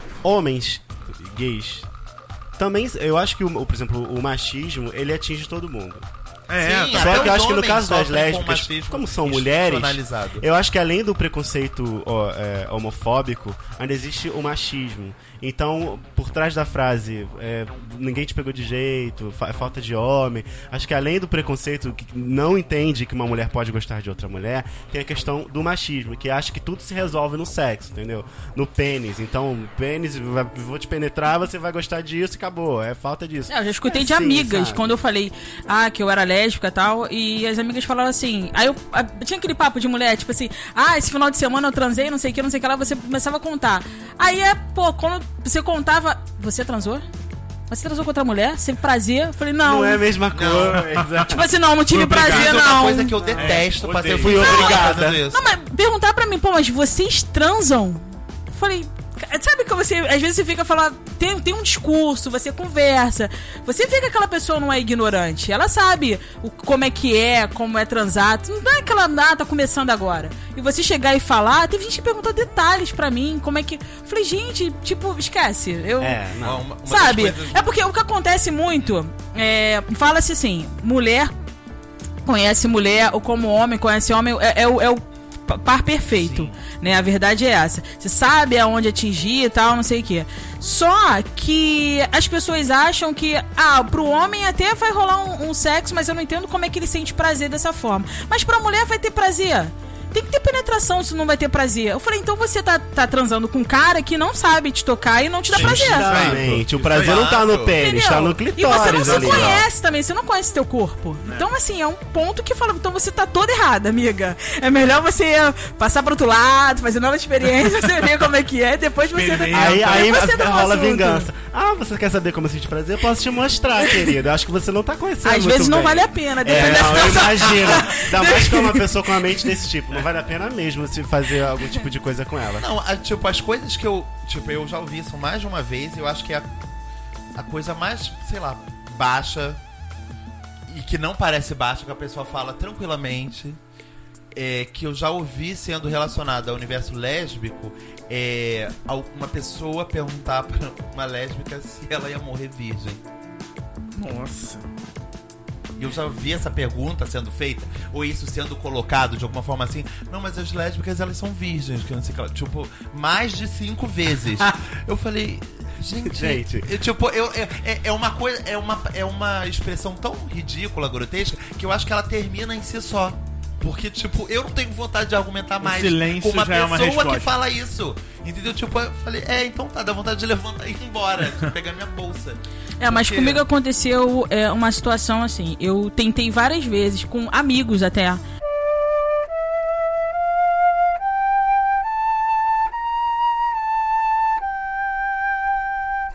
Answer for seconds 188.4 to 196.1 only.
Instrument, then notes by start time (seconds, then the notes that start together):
flute
188.40 D5
189.27 E5
190.12 F5
190.98 G5
191.82 A5
192.71 A#5
193.54 A5
194.40 G5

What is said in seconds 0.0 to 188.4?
homens gays também, eu acho que, o- por exemplo, o machismo, ele atinge todo mundo. É, Sim, tá. Só que eu acho que no caso das lésbicas, machismo como são mulheres, eu acho que além do preconceito ó, é, homofóbico, ainda existe o machismo. Então, por trás da frase, é, ninguém te pegou de jeito, fa- falta de homem, acho que além do preconceito que não entende que uma mulher pode gostar de outra mulher, tem a questão do machismo, que acha que tudo se resolve no sexo, entendeu? No pênis. Então, pênis, vou te penetrar, você vai gostar disso e acabou. É falta disso. É, eu já escutei É, de sim, amigas, sabe? quando eu falei, ah, que eu era lésbica e tal, e as amigas falaram assim, aí eu, tinha aquele papo de mulher, tipo assim, ah, esse final de semana eu transei, não sei o que, não sei o que lá, você começava a contar. Aí é, pô, quando você contava, você transou? Você transou com outra mulher? Teve prazer? Eu falei, não. Não é a mesma coisa. Tipo assim, não, não tive Obrigado. prazer, Isso é uma não. coisa que eu detesto, É, pra ter odeio. Fui obrigada. Não, mas perguntar pra mim, pô, mas vocês transam? Eu falei, sabe que você, às vezes você fica falando, tem, tem um discurso, você conversa, você vê que aquela pessoa não é ignorante, ela sabe o, como é que é, como é transar, não é aquela, ah, tá começando agora. E você chegar e falar, teve gente que perguntou detalhes pra mim, como é que... Eu falei, gente, tipo, esquece, eu... É, não. Uma- uma Sabe? coisas- É porque o que acontece muito, é, fala-se assim, mulher conhece mulher, ou como homem conhece homem, é, é o, é o par perfeito, né? A verdade é essa. Você sabe aonde atingir e tal, não sei o quê. Só que as pessoas acham que, ah, pro homem até vai rolar um, um sexo, mas eu não entendo como é que ele sente prazer dessa forma. Mas pra mulher vai ter prazer. Tem que ter penetração se não vai ter prazer. Eu falei, então você tá, tá transando com um cara que não sabe te tocar e não te dá prazer. Exatamente. O prazer não tá no pênis, tá no E clitóris você não se ali. conhece também, você não conhece teu corpo. Então, assim, é um ponto que fala, então você tá toda errada, amiga. É melhor você passar pro outro lado, fazer nova experiência, você ver como é que é, depois você... Aí, aí você dá rola assunto. vingança. Ah, você quer saber como eu sinto prazer? Eu posso te mostrar, querido. Eu acho que você não tá conhecendo Às vezes não bem. vale a pena, É, depende da situação. imagino. Ainda mais que é uma pessoa com a mente desse tipo. Não vale a pena mesmo se fazer algum tipo de coisa com ela. Não, a- tipo, as coisas que eu. Tipo, eu já ouvi isso mais de uma vez e eu acho que é a, a coisa mais, sei lá, baixa e que não parece baixa, que a pessoa fala tranquilamente. É, que eu já ouvi sendo relacionado ao universo lésbico é uma pessoa perguntar pra uma lésbica se ela ia morrer virgem. Nossa. E eu já vi essa pergunta sendo feita, ou isso sendo colocado de alguma forma assim. Não, mas as lésbicas elas são virgens, que não sei o que. Tipo, mais de cinco vezes. eu falei. Gente, Gente. eu, tipo, eu, é, é- é uma coisa, é uma, é uma expressão tão ridícula, grotesca, que eu acho que ela termina em si só. Porque, tipo, eu não tenho vontade de argumentar mais silêncio com uma já é uma pessoa que fala isso. Entendeu? Tipo, eu falei, é, então tá, dá vontade de levantar e ir embora, de pegar minha bolsa. É, mas Porque- comigo aconteceu é, uma situação assim. Eu tentei várias vezes, com amigos até,